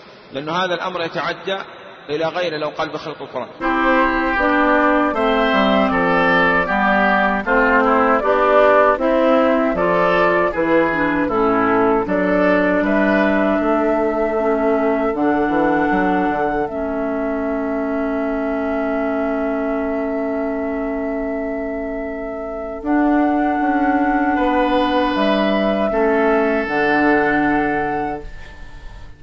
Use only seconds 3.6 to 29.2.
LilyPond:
<<
  \new Staff \with { instrumentName = "flute" } { \time 4/4 \tempo 4 = 78 c''4 d''4 e''4 d''4~ | d''4 c''4 d''4 e''4 | d''4 b'4 a'4 d''4 | e''2. fis''4~ |
fis''4 e''2.~ | e''1~ | e''4 fis''2. | e''2 fis''2 | }
  \new Staff \with { instrumentName = "oboe" } { \time 4/4 g'2 c''4 a'4 | g'4 f'8 e'8 d'4 c'4 | a'4 gis'4 e'4 a'4 | b'4 a'2.~ |
a'1~ | a'1~ | a'2. b'4~ | b'4 a'2. | }
  \new Staff \with { instrumentName = "clarinet" } { \time 4/4 e'4 d'4 c'2 | b4 c'4 g'4 e'4 | f'4 e'8 d'8 cis'4 d'4~ | d'2 cis'4 d'4~ |
d'4 cis'2.~ | cis'1~ | cis'4 d'2.~ | d'4 cis'4 d'2 | }
  \new Staff \with { instrumentName = "bassoon" } { \time 4/4 c'4 b4 a8 g8 f4 | g4 a4 b4 c'4 | f4 e4 a,4 fis4 | g4 a2 d8 e8 |
fis8 d8 a2.~ | a1~ | a4 d'4 cis'4 b4 | g4 a4 d2 | }
>>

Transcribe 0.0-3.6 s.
لأنه هذا الأمر يتعدى إلى غيره لو قال بخلق القرآن.